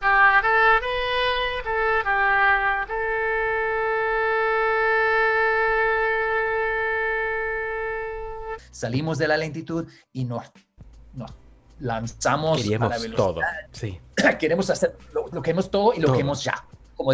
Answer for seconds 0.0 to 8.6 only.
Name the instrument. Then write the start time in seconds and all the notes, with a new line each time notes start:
oboe
0.01 G4
0.42 A4
0.81 B4
1.64 A4
2.04 G4
2.88 A4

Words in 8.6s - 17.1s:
salimos de la lentitud y nos, nos lanzamos a la velocidad. todo. Sí. Queremos hacer lo, que hemos todo y lo que hemos ya, como